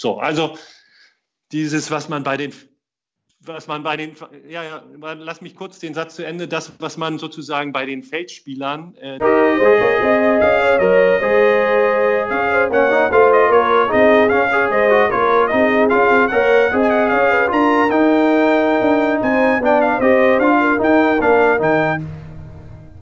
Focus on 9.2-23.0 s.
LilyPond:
<<
  \new Staff \with { instrumentName = "trumpet" } { \time 4/4 \tempo 4 = 150 dis''2. f''4 | dis''2.~ dis''8. f''16~ | f''8. fis''4 f''8 dis''8 cis''4 dis''16~ | dis''8. f''4 dis''4 cis''4 dis''16~ |
dis''8. f''4 fis''4~ fis''16 gis''16 fis''8 f''16~ | f''8. ais''4 g''2~ g''16~ | g''4 gis''4 g''8 f''8 dis''4 | f''4 g''4 f''4 g''4 | }
  \new Staff \with { instrumentName = "horn" } { \time 4/4 ais'4 c''8 cis''8 dis''4. cis''8~ | cis''4 c''2~ c''8. cis''16~ | cis''16 c''8 cis''4 c''4 ais'4 gis'16~ | gis'4~ gis'16 cis''8 c''4 ais'4 gis'16~ |
gis'4.~ gis'16 cis''4 dis''4 cis''16~ | cis''16 b'8 ais'2.~ ais'16~ | ais'4 c''4 d''4 c''4~ | c''8 ais'2.~ ais'8 | }
  \new Staff \with { instrumentName = "trombone" } { \time 4/4 g'4 gis'2. | ais'4 gis'2.~ | gis'8. cis'8 dis'8 f'2 dis'16~ | dis'8. cis'8 gis'4 fis'8 f'4 dis'16~ |
dis'8. f'4 ais'4 gis'4~ gis'16~ | gis'8. f'4 dis'2~ dis'16~ | dis'2 d'4 g'4 | f'4 dis'4 d'4 dis'4 | }
  \new Staff \with { instrumentName = "tuba" } { \time 4/4 dis'4 gis8 ais8 c'4 cis'4 | fis4 gis2~ gis8. cis'16~ | cis'8. ais4 a4 ais4 c'16~ | c'8. cis'4 gis4 ais4 c'16~ |
c'8. cis'8 c'8 ais4 c'4 cis'16~ | cis'8. d'4 dis'2~ dis'16 | d'4 c'4 b4 c'4 | d'4 dis'4 ais4 dis4 | }
>>